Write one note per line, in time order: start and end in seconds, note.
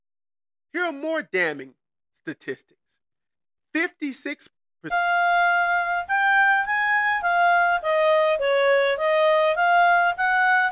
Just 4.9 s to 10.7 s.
4.90 6.05 F5
6.08 6.65 G5
6.65 7.22 G#5
7.22 7.80 F5
7.82 8.39 D#5
8.39 8.97 C#5
8.97 9.55 D#5
9.55 10.13 F5
10.17 10.71 F#5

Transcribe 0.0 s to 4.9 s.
Here are more damning statistics 56%